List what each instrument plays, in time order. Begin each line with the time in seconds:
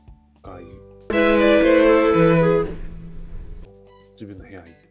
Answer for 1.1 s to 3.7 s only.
1.10 cello G#3, viola E4, clarinet B4, violin E5
1.39 violin D5
1.62 cello A3, violin C5
1.85 clarinet A4
2.12 cello E3, violin B4
2.40 clarinet G#4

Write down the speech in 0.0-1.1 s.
回